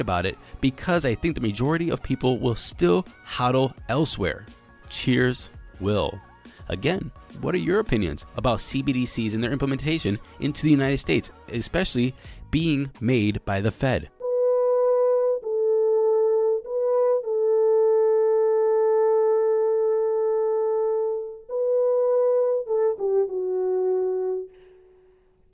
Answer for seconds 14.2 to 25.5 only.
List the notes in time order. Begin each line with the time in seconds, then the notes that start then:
14.20 B4
15.42 A4
16.64 B4
17.23 A4
21.49 B4
22.66 A4
22.98 G4
23.28 F#4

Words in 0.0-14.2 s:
about it because I think the majority of people will still hodl elsewhere. Cheers, Will. Again, what are your opinions about CBDCs and their implementation into the United States, especially being made by the Fed?